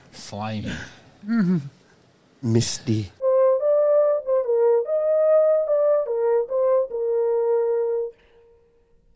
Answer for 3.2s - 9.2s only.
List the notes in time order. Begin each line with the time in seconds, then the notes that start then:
3.20 C5
3.60 D5
4.25 C5
4.44 A#4
4.85 D#5
5.67 D5
6.06 A#4
6.48 C5
6.90 A#4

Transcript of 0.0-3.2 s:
slimy. Misty.